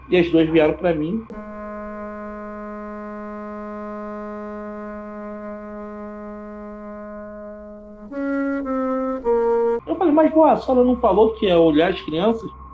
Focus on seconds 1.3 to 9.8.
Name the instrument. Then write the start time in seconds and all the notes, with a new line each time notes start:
bassoon
1.30 G#3
8.09 C#4
8.63 C4
9.23 A#3